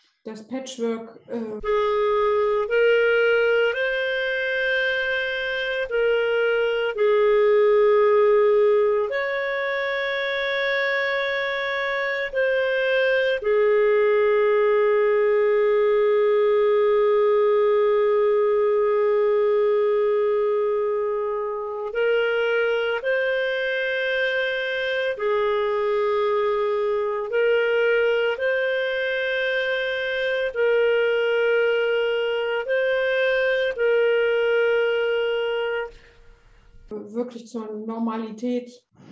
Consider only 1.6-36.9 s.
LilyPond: \new Staff \with { instrumentName = "clarinet" } { \time 4/4 \tempo 4 = 56 gis'4 ais'4 c''2 | ais'4 gis'2 cis''4~ | cis''2 c''4 gis'4~ | gis'1~ |
gis'2. ais'4 | c''2 gis'2 | ais'4 c''2 ais'4~ | ais'4 c''4 ais'2 | }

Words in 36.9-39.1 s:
wirklich zur Normalität